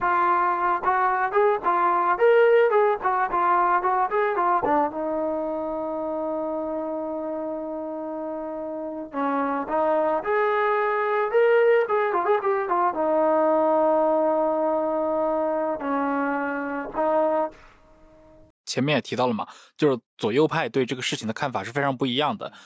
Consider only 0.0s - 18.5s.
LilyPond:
\new Staff \with { instrumentName = "trombone" } { \time 4/4 \tempo 4 = 110 f'4. fis'4 gis'8 f'4 | ais'4 gis'8 fis'8 f'4 fis'8 gis'8 | f'8 d'8 dis'2.~ | dis'1~ |
dis'8. cis'4 dis'4 gis'4~ gis'16~ | gis'8. ais'4 gis'8 f'16 gis'16 g'8 f'8 dis'16~ | dis'1~ | dis'4 cis'2 dis'4 | }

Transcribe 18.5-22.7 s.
前面也提到了嘛，就是左右派对这个事情的看法是非常不一样的。